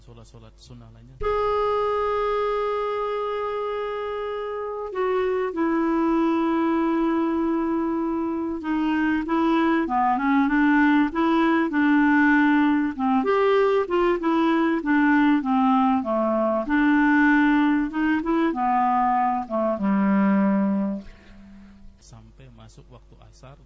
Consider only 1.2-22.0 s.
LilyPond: \new Staff \with { instrumentName = "clarinet" } { \time 4/4 \tempo 4 = 97 gis'1~ | gis'2 fis'4 e'4~ | e'1 | dis'4 e'4 b8 cis'8 d'4 |
e'4 d'2 c'8 g'8~ | g'8 f'8 e'4 d'4 c'4 | a4 d'2 dis'8 e'8 | b4. a8 g2 | }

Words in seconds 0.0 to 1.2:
sholat-sholat sunnah lainnya